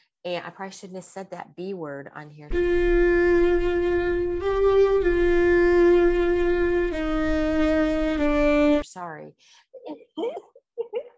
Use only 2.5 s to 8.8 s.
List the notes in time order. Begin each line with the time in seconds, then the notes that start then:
2.53 F4
4.40 G4
5.02 F4
6.92 D#4
8.18 D4